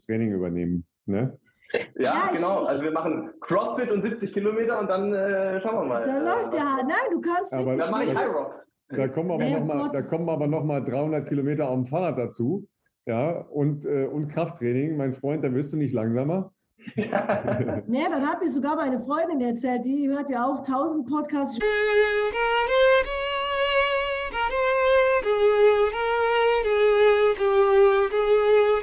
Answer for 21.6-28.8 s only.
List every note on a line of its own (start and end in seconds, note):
21.60 22.31 G#4
22.32 22.67 A#4
22.67 23.03 C5
23.04 24.31 C#5
24.32 24.50 A#4
24.50 25.22 C5
25.23 25.92 G#4
25.92 26.63 A#4
26.63 27.35 G#4
27.38 28.10 G4
28.10 28.83 G#4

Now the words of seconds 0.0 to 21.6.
Training übernehmen. Ne? Ja, ja genau. Also wir machen Crossfit und 70 Kilometer und dann äh, schauen wir mal. Da äh, läuft ja. Nein, du kannst aber Dann mache ich High Rocks. Da kommen aber noch mal, da kommen aber noch mal 300 Kilometer auf dem Fahrrad dazu ja, und, äh, und Krafttraining, mein Freund, da wirst du nicht langsamer. Ja. naja, dann hat mir sogar meine Freundin erzählt, die hört ja auch tausend Podcasts, ich